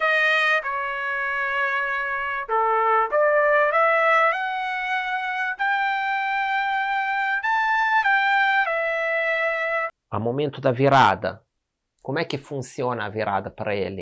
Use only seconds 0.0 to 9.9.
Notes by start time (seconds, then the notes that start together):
0.00 D#5
0.63 C#5
2.48 A4
3.11 D5
3.72 E5
4.32 F#5
5.58 G5
7.42 A5
8.04 G5
8.66 E5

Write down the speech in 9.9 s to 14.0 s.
A momento da virada, como é que funciona a virada para ele?